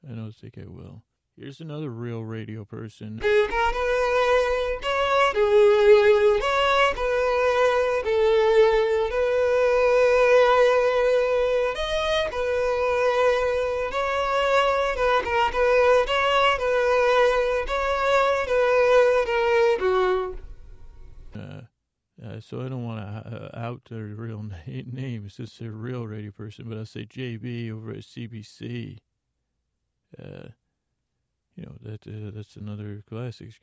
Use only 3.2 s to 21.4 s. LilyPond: \new Staff \with { instrumentName = "violin" } { \time 4/4 \tempo 4 = 112 gis'8 ais'8 b'2 cis''4 | gis'2 cis''4 b'4~ | b'4 a'2 b'4~ | b'1 |
dis''4 b'2. | cis''2 b'8 ais'8 b'4 | cis''4 b'2 cis''4~ | cis''8 b'4. ais'4 fis'4 | }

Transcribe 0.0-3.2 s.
I don't think I will. Here's another real radio person.